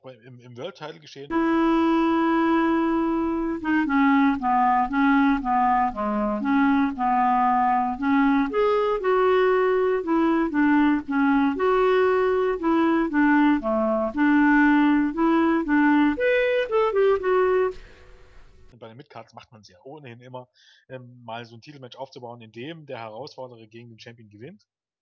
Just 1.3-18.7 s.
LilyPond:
\new Staff \with { instrumentName = "clarinet" } { \time 4/4 \tempo 4 = 117 e'1~ | e'8 dis'8 cis'4 b4 cis'4 | b4 gis4 cis'4 b4~ | b4 cis'4 gis'4 fis'4~ |
fis'4 e'4 d'4 cis'4 | fis'2 e'4 d'4 | a4 d'2 e'4 | d'4 b'4 a'8 g'8 fis'4 | }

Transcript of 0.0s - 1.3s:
bei, im, im World-Title-Geschehen